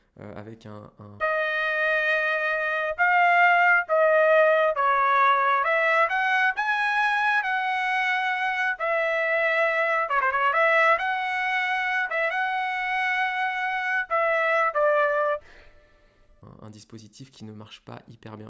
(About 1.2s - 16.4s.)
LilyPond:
\new Staff \with { instrumentName = "trumpet" } { \time 4/4 \tempo 4 = 135 dis''1 | f''2 dis''2 | cis''2 e''4 fis''4 | gis''2 fis''2~ |
fis''4 e''2. | cis''16 c''16 cis''8 e''4 fis''2~ | fis''8 e''8 fis''2.~ | fis''4 e''4. d''4. | }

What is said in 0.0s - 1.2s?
euh, avec un,